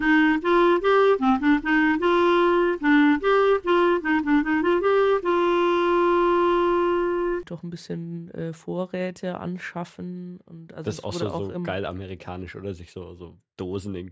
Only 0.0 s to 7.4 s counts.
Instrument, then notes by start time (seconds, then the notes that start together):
clarinet
0.00 D#4
0.42 F4
0.81 G4
1.19 C4
1.39 D4
1.62 D#4
1.98 F4
2.80 D4
3.20 G4
3.64 F4
4.01 D#4
4.23 D4
4.43 D#4
4.62 F4
4.81 G4
5.22 F4